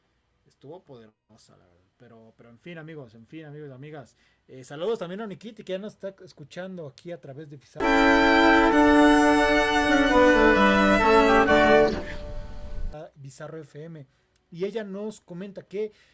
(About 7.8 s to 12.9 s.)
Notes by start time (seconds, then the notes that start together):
7.80 C#4 E4 A4 G5
8.71 D4 F#5
9.87 C#4
10.09 B3 B4
10.33 A3
10.54 G3 E5
10.99 A3 C#4 A4
11.27 G4
11.45 D3 A3 F#4 D5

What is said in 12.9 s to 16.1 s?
Bizarro FM. Y ella nos comenta que